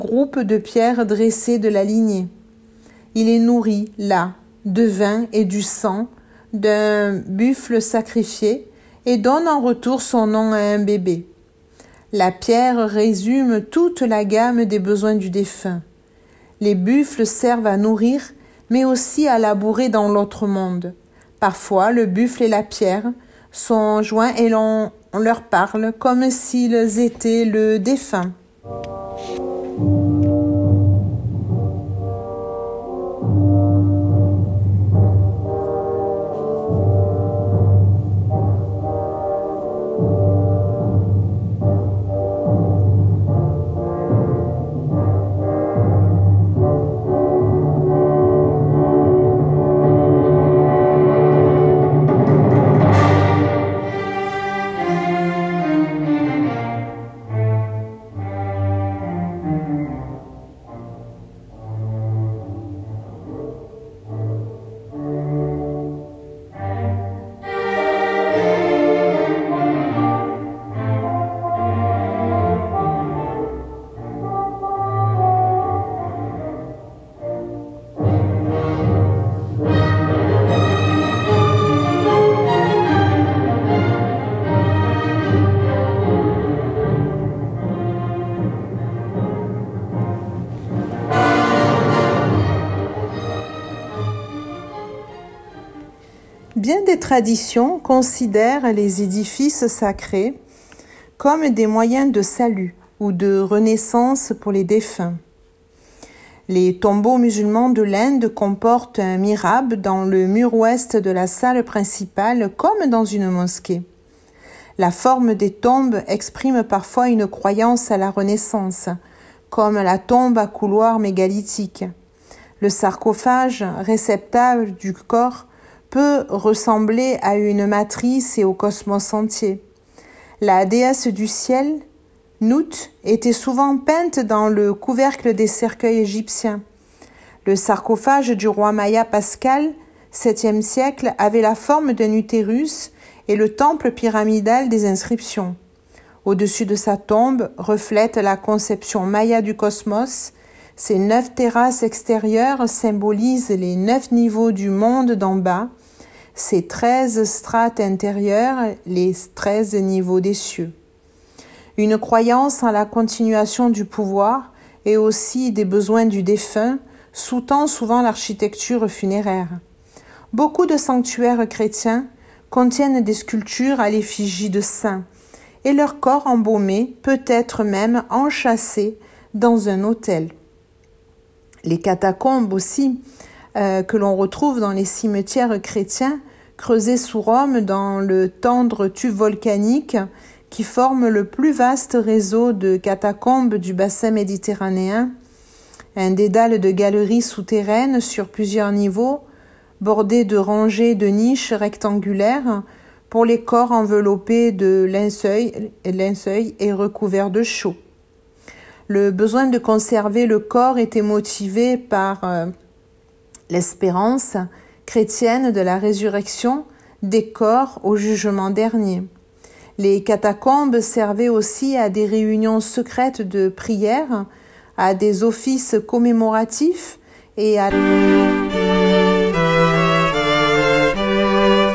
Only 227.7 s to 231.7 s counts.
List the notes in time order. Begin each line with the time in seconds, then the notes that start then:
227.70 G3 B3 D4 G4
228.49 F#3 D4 A4 D5
229.28 E3 G4 B4 E5
229.74 C#5
230.10 D3 A4 D5 F5
230.55 C5
230.92 G3 G4 B4 D5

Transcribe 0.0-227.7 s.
groupe de pierres dressées de la lignée. Il est nourri, là, de vin et du sang, d'un buffle sacrifié et donne en retour son nom à un bébé. La pierre résume toute la gamme des besoins du défunt. Les buffles servent à nourrir, mais aussi à labourer dans l'autre monde. Parfois, le buffle et la pierre sont joints et l'on leur parle comme s'ils étaient le défunt. you Traditions considèrent les édifices sacrés comme des moyens de salut ou de renaissance pour les défunts. Les tombeaux musulmans de l'Inde comportent un mirabe dans le mur ouest de la salle principale comme dans une mosquée. La forme des tombes exprime parfois une croyance à la renaissance, comme la tombe à couloir mégalithique. Le sarcophage, réceptacle du corps, peut ressembler à une matrice et au cosmos entier. La déesse du ciel, Nout était souvent peinte dans le couvercle des cercueils égyptiens. Le sarcophage du roi Maya Pascal, 7e siècle, avait la forme d'un utérus et le temple pyramidal des inscriptions. Au-dessus de sa tombe reflète la conception maya du cosmos. Ces neuf terrasses extérieures symbolisent les neuf niveaux du monde d'en bas, ces treize strates intérieures, les treize niveaux des cieux une croyance en la continuation du pouvoir et aussi des besoins du défunt sous-tend souvent l'architecture funéraire. Beaucoup de sanctuaires chrétiens contiennent des sculptures à l'effigie de saints, et leur corps embaumé peut être même enchâssé dans un autel. Les catacombes aussi, euh, que l'on retrouve dans les cimetières chrétiens, creusés sous Rome dans le tendre tube volcanique qui forme le plus vaste réseau de catacombes du bassin méditerranéen, un dédale de galeries souterraines sur plusieurs niveaux, bordé de rangées de niches rectangulaires pour les corps enveloppés de linceuil et recouverts de chaux. Le besoin de conserver le corps était motivé par euh, l'espérance chrétienne de la résurrection des corps au jugement dernier. Les catacombes servaient aussi à des réunions secrètes de prière, à des offices commémoratifs et à